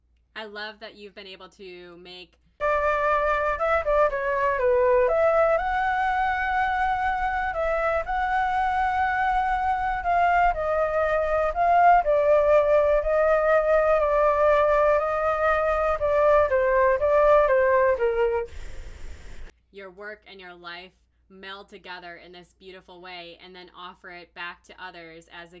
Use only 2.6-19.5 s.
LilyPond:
\new Staff \with { instrumentName = "flute" } { \time 4/4 \tempo 4 = 121 d''2 e''8 d''8 cis''4 | b'4 e''4 fis''2~ | fis''2 e''4 fis''4~ | fis''2. f''4 |
dis''2 f''4 d''4~ | d''4 dis''2 d''4~ | d''4 dis''2 d''4 | c''4 d''4 c''4 ais'4 | }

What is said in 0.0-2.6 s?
I love that you've been able to make